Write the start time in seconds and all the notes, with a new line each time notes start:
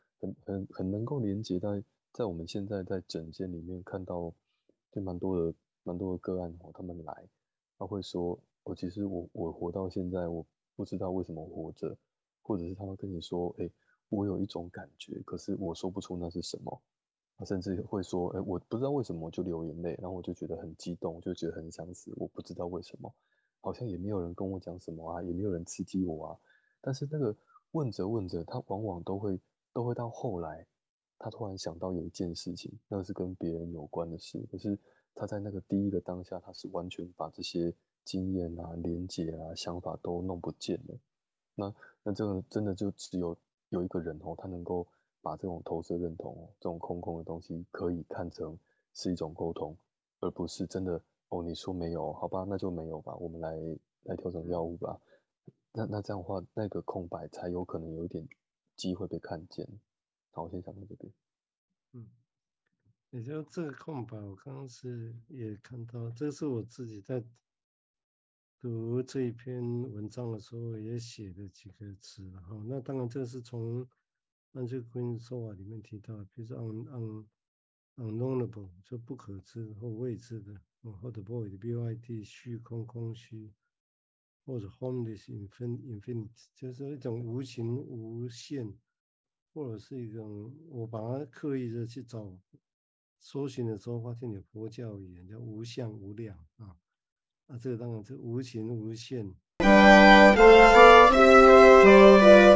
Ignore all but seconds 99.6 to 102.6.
99.60 G3 D4 B4 G5
100.34 A3 A4 C5 F5
100.72 B3 D5
101.08 C4 E5
101.14 G4
101.47 C5
101.82 G3 D5
102.19 F4 B4